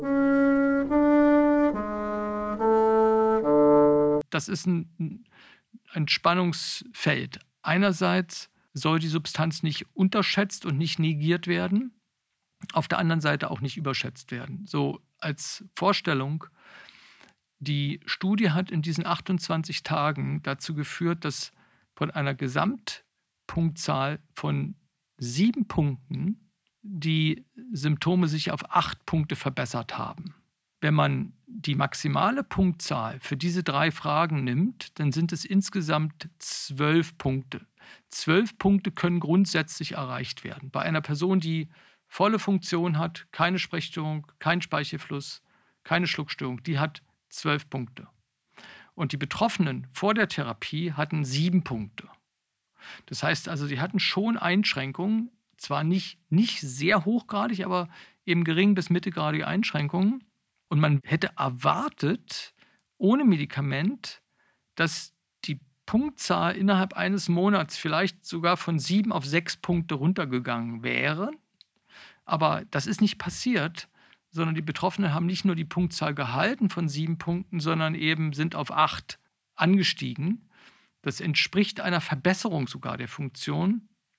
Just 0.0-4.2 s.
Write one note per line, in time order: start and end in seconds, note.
0.00 0.85 C#4
0.89 1.73 D4
1.73 2.57 G#3
2.58 3.41 A3
3.41 4.21 D3